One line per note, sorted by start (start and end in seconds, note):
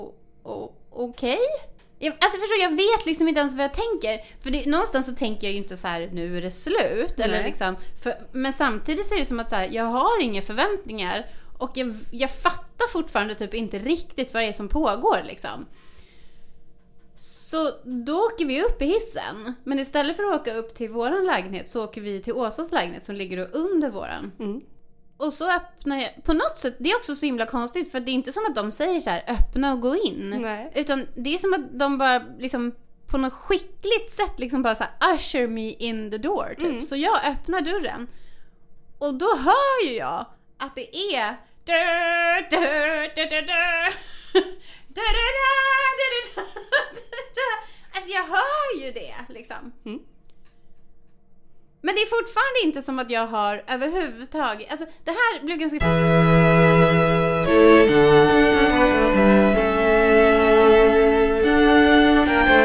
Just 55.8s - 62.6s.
55.80 57.46 E3
55.80 57.47 G#4
55.80 57.47 B4
55.80 57.45 E5
57.45 57.88 A3
57.45 57.88 E4
57.45 58.72 A4
57.45 57.86 C#5
57.87 58.30 D3
57.87 59.54 D4
57.87 59.12 F#5
58.31 58.51 D4
58.54 58.70 C#4
58.70 58.91 B3
58.70 59.54 B4
58.91 59.12 A3
59.13 59.54 G3
59.13 61.42 E5
59.54 61.43 A3
59.54 61.41 C#4
59.54 62.25 A4
61.42 62.26 D4
61.42 62.65 D4
61.42 62.25 F#5
62.25 62.47 A#3
62.25 62.46 A#4
62.25 62.65 G5
62.46 62.65 A3
62.46 62.65 C5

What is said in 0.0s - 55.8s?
okej? Jag, alltså förstår du, jag vet liksom inte ens vad jag tänker. För det, någonstans så tänker jag ju inte så här, nu är det slut. Eller liksom, för, men samtidigt så är det som att så här, jag har inga förväntningar. Och jag, jag fattar fortfarande typ inte riktigt vad det är som pågår liksom. Så då åker vi upp i hissen. Men istället för att åka upp till våran lägenhet så åker vi till Åsas lägenhet som ligger då under våran. Mm. Och så öppnar jag, på något sätt, det är också så himla konstigt för det är inte som att de säger så här öppna och gå in. Nej. Utan det är som att de bara liksom på något skickligt sätt liksom bara så här usher me in the door typ. Mm. Så jag öppnar dörren. Och då hör ju jag att det är Alltså jag hör ju det liksom. Mm. Men det är fortfarande inte som att jag har överhuvudtaget, alltså det här blev ganska